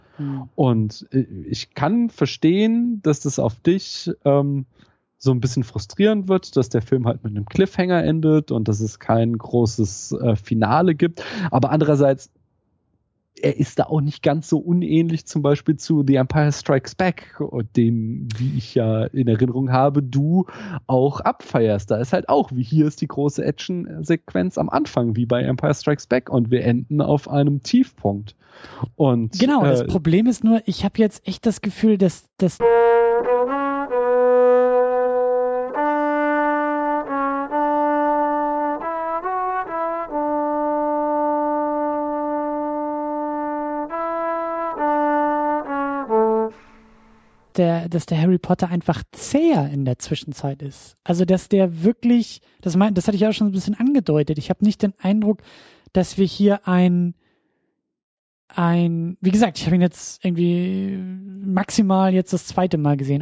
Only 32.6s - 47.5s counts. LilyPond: \new Staff \with { instrumentName = "trombone" } { \time 4/4 \tempo 4 = 138 ais4. b8 cis'4 b4~ | b2.~ b16 d'8.~ | d'2~ d'16 cis'4 d'8.~ | d'2~ d'16 e'4 fis'8.~ |
fis'16 e'4 d'2~ d'8.~ | d'1~ | d'2 e'2 | d'2 cis'4 a4 | }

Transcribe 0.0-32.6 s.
Mhm. Und äh, ich kann verstehen, dass das auf dich ähm, so ein bisschen frustrierend wird, dass der Film halt mit einem Cliffhanger endet und dass es kein großes äh, Finale gibt. Aber andererseits er ist da auch nicht ganz so unähnlich zum Beispiel zu The Empire Strikes Back, den, wie ich ja in Erinnerung habe, du auch abfeierst. Da ist halt auch, wie hier ist die große Action-Sequenz am Anfang, wie bei Empire Strikes Back und wir enden auf einem Tiefpunkt. Und, genau, äh, das Problem ist nur, ich habe jetzt echt das Gefühl, dass, dass,